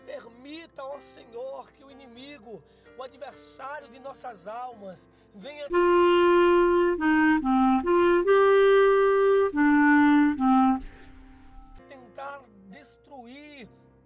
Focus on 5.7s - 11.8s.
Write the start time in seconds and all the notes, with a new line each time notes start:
5.70 F4
6.97 D#4
7.40 C4
7.82 F4
8.24 G4
9.52 D4
10.35 C4